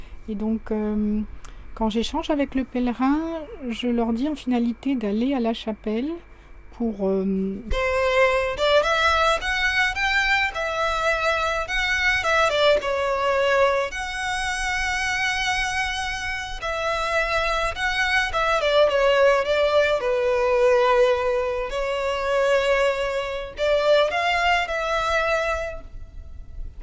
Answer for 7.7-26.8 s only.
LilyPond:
\new Staff \with { instrumentName = "violin" } { \time 4/4 \tempo 4 = 106 c''4. d''8 e''4 fis''4 | g''4 e''2 fis''4 | e''8 d''8 cis''2 fis''4~ | fis''2.~ fis''8. e''16~ |
e''4.~ e''16 fis''4 e''8 d''8 cis''16~ | cis''8. d''4 b'2~ b'16~ | b'8. cis''2.~ cis''16 | d''4 f''4 e''2 | }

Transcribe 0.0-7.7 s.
Et donc, quand j'échange avec le pèlerin, je leur dis en finalité d'aller à la chapelle pour, euh,